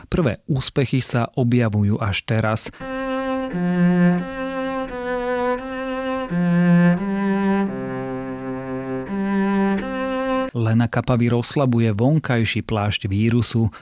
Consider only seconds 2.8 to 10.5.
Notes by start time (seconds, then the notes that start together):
2.80 C4
3.52 F3
4.19 C4
4.89 B3
5.58 C4
6.30 F3
6.97 G3
7.67 C3
9.08 G3
9.80 C4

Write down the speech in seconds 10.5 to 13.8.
Lena kapavir oslabuje vonkajší plášť vírusu.